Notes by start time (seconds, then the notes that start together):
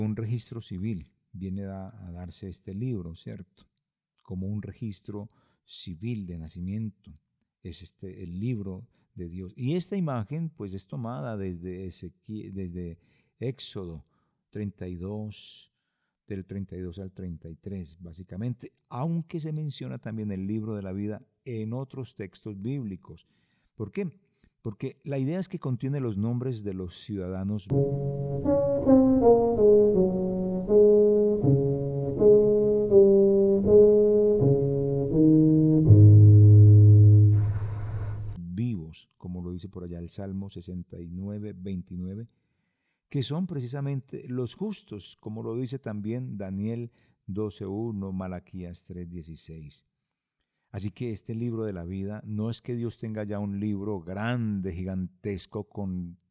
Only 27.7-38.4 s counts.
27.70 C#3
28.44 C#4
28.85 C4
29.21 A#3
29.56 G#3
29.93 F#3
30.67 G#3
31.43 C#3
32.18 G#3
32.89 G3
33.66 G#3
34.40 C#3
35.10 D#3
35.87 G#2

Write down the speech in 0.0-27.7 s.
un registro civil viene a, darse este libro, ¿cierto? Como un registro civil de nacimiento. Es este el libro de Dios. Y esta imagen pues es tomada desde, desde Éxodo 32, del 32 al 33, básicamente, aunque se menciona también el libro de la vida en otros textos bíblicos. ¿Por qué? Porque la idea es que contiene los nombres de los ciudadanos